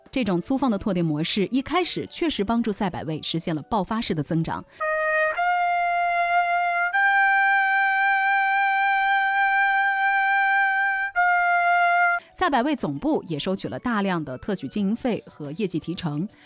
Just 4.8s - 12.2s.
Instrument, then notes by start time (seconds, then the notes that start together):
trumpet
4.80 D#5
5.36 F5
6.92 G5
11.14 F5